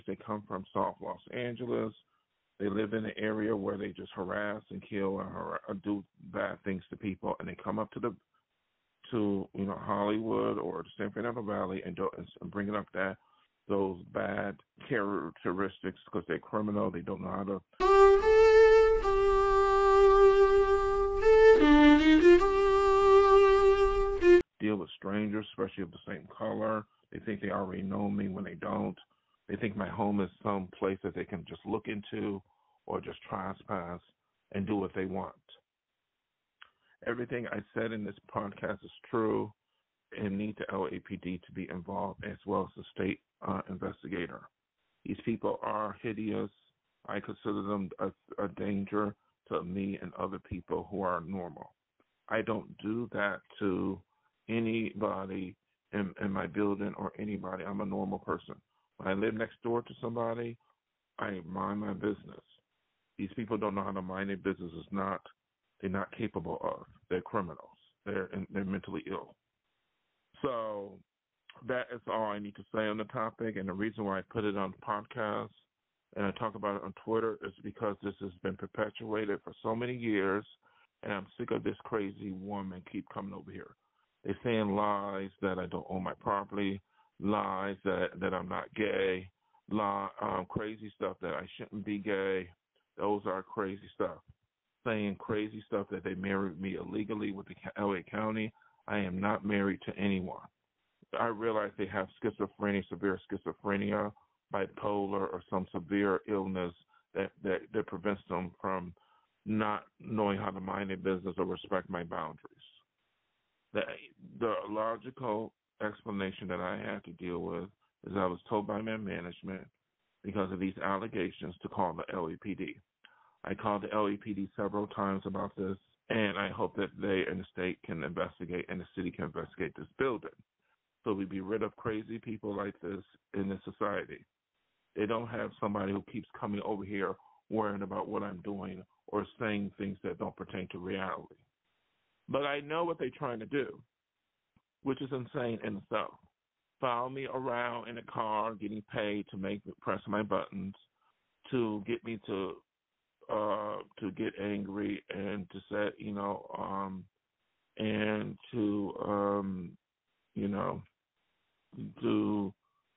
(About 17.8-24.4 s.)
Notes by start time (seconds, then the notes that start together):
17.80 G4
18.22 A4
19.02 G4
21.21 A4
21.60 D4
21.99 D#4
22.21 F4
22.39 G4
24.21 F4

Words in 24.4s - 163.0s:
deal with strangers, especially of the same color. They think they already know me when they don't. They think my home is some place that they can just look into or just trespass and do what they want. Everything I said in this podcast is true and need the LAPD to be involved as well as the state uh, investigator. These people are hideous. I consider them a, a danger to me and other people who are normal. I don't do that to anybody in, in my building or anybody. I'm a normal person. When I live next door to somebody, I mind my business. These people don't know how to mind their business. It's not they're not capable of. They're criminals. They're they're mentally ill. So that is all I need to say on the topic. And the reason why I put it on the podcast and I talk about it on Twitter is because this has been perpetuated for so many years, and I'm sick of this crazy woman keep coming over here. They're saying lies that I don't own my property, lies that that I'm not gay, lie, um, crazy stuff that I shouldn't be gay. Those are crazy stuff. Saying crazy stuff that they married me illegally with the LA County. I am not married to anyone. I realize they have schizophrenia, severe schizophrenia, bipolar, or some severe illness that, that, that prevents them from not knowing how to mind their business or respect my boundaries. The, the logical explanation that I had to deal with is I was told by my management because of these allegations to call the LAPD. I called the LAPD several times about this, and I hope that they and the state can investigate and the city can investigate this building so we be rid of crazy people like this in this society. They don't have somebody who keeps coming over here worrying about what I'm doing or saying things that don't pertain to reality. But I know what they're trying to do, which is insane in itself. Follow me around in a car, getting paid to make press my buttons, to get me to uh to get angry and to say, you know, um and to um you know to